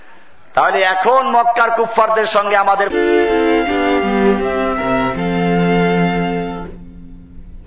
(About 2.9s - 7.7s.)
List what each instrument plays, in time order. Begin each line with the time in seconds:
2.90 cello D4, viola F4, violin A4 F5
3.27 cello C4, viola E4
3.66 cello B3, viola D4, violin G4
4.02 cello G3, viola B3
4.39 cello C4, viola C4, violin E5
4.76 cello C3, violin A#4
5.14 cello F3, violin A4 F5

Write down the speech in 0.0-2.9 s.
তাহলে এখন মক্কার কুফফারদের সঙ্গে আমাদের